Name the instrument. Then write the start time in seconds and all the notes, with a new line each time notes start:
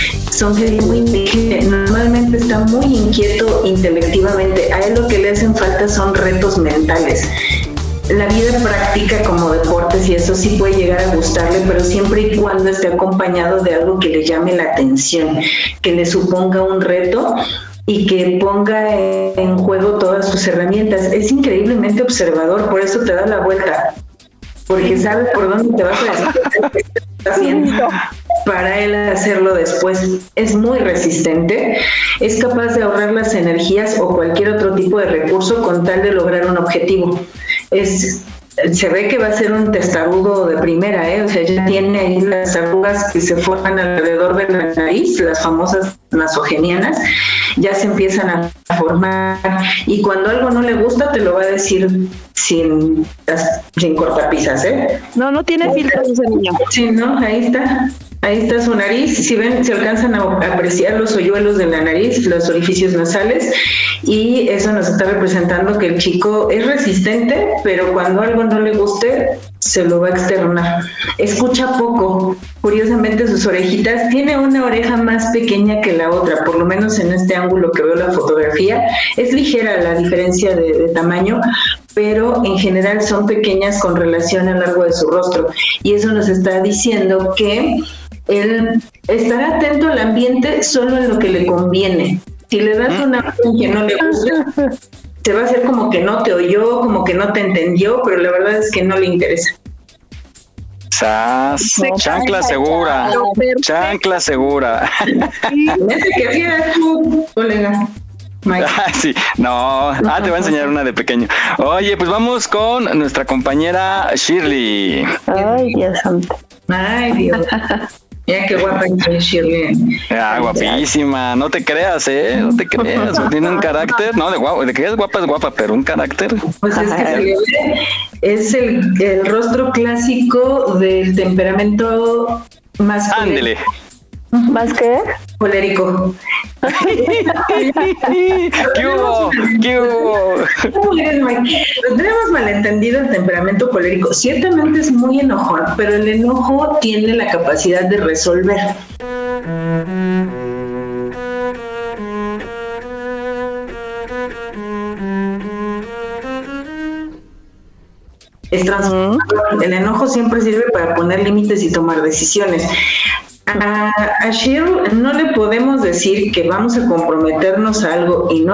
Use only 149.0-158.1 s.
cello
149.00 B3
149.45 E3
149.86 F#3
150.27 B2
151.13 B3
151.55 A#3
151.97 G#3
152.43 A#3
152.82 B3
153.70 A#3
154.09 B3
154.32 A#3
154.54 G#3
154.97 G3
155.43 G#3
155.83 A#3
156.22 C4
156.45 C#4
156.65 D#4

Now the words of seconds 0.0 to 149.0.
Son gente muy normalmente está muy inquieto intelectivamente. A él lo que le hacen falta son retos mentales la vida práctica como deportes y eso sí puede llegar a gustarle, pero siempre y cuando esté acompañado de algo que le llame la atención, que le suponga un reto y que ponga en juego todas sus herramientas. Es increíblemente observador, por eso te da la vuelta, porque sabe por dónde te vas a haciendo para él hacerlo después. Es muy resistente, es capaz de ahorrar las energías o cualquier otro tipo de recurso con tal de lograr un objetivo. Es se ve que va a ser un testarudo de primera, ¿eh? O sea, ya tiene ahí las arrugas que se forman alrededor de la nariz, las famosas nasogenianas, ya se empiezan a formar. Y cuando algo no le gusta, te lo va a decir sin, sin cortapisas, ¿eh? No, no tiene filtros ese niño. Sí, no, ahí está. Ahí está su nariz. Si ven, se alcanzan a apreciar los hoyuelos de la nariz, los orificios nasales, y eso nos está representando que el chico es resistente, pero cuando algo no le guste, se lo va a externar. Escucha poco. Curiosamente, sus orejitas tiene una oreja más pequeña que la otra, por lo menos en este ángulo que veo la fotografía. Es ligera la diferencia de, de tamaño, pero en general son pequeñas con relación al largo de su rostro. Y eso nos está diciendo que él estará atento al ambiente solo en lo que le conviene. Si le das una que no le gusta, se va a hacer como que no te oyó, como que no te entendió, pero la verdad es que no le interesa. Sas, chancla segura, chancla segura. que tu colega. sí, no, ah, te voy a enseñar una de pequeño. Oye, pues vamos con nuestra compañera Shirley. Ay, Dios santo. Ay, Dios. Mira qué guapa es Shirley. Ah, guapísima. No te creas, ¿eh? No te creas. Tiene un carácter. No, de, guapo, de que es guapa, es guapa, pero un carácter. Pues es que se le ve, es el, el rostro clásico del temperamento más. Ándele. ¿Más qué? Colérico. ¿Qué hubo? ¿Qué hubo? Tenemos malentendido el temperamento colérico. Ciertamente es muy enojón, pero el enojo tiene la capacidad de resolver.